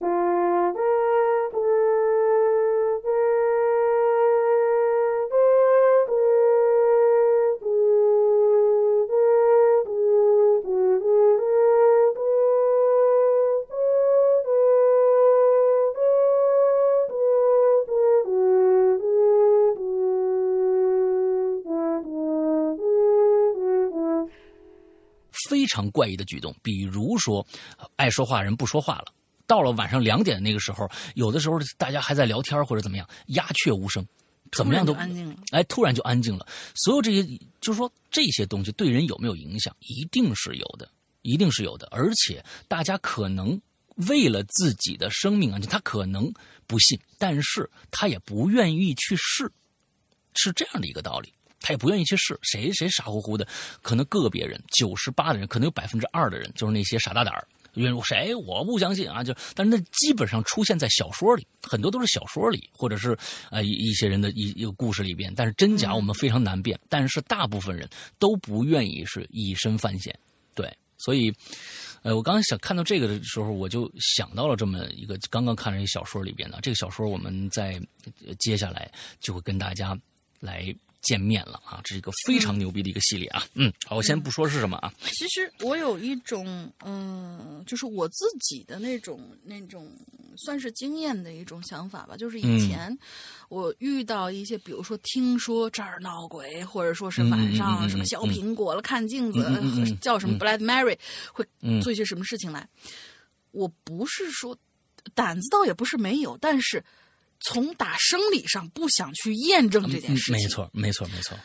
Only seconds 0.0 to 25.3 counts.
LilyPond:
\new Staff \with { instrumentName = "horn" } { \time 4/4 \tempo 4 = 79 f'4 ais'4 a'2 | ais'2. c''4 | ais'2 gis'2 | ais'4 gis'4 fis'8 gis'8 ais'4 |
b'2 cis''4 b'4~ | b'4 cis''4. b'4 ais'8 | fis'4 gis'4 fis'2~ | fis'8 e'8 dis'4 gis'4 fis'8 e'8 | }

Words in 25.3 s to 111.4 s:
非常怪异的举动，比如说，呃爱说话人不说话了。到了晚上两点那个时候，有的时候大家还在聊天或者怎么样，鸦雀无声，怎么样都安静了。哎，突然就安静了。所有这些，就是说这些东西对人有没有影响，一定是有的，一定是有的。而且大家可能为了自己的生命安全，他可能不信，但是他也不愿意去试，是这样的一个道理。他也不愿意去试，谁谁傻乎乎的，可能个别人九十八的人，可能有百分之二的人就是那些傻大胆儿。因为谁我不相信啊，就但是那基本上出现在小说里，很多都是小说里，或者是呃一一些人的一一个故事里边，但是真假我们非常难辨。但是大部分人都不愿意是以身犯险，对，所以呃，我刚才想看到这个的时候，我就想到了这么一个刚刚看了一小说里边的这个小说，我们在接下来就会跟大家来见面了啊，这是一个非常牛逼的一个系列啊。嗯，好，我先不说是什么啊，其实我有一种，嗯、就是我自己的那种那种算是经验的一种想法吧。就是以前 我遇到一些，比如说听说这儿闹鬼，或者说是晚上什么削苹果了、看镜子，嗯嗯嗯嗯叫什么 Black Mary，会嗯做一些什么事情来。我不是说胆子倒也不是没有，但是从打生理上不想去验证这件事没错，没错，没错。